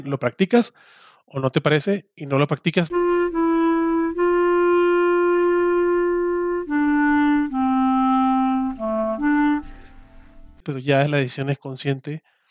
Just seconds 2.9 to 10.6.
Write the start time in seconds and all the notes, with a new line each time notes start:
2.90 F4
3.30 E4
4.15 F4
6.66 D4
7.49 C4
8.76 A3
9.18 D4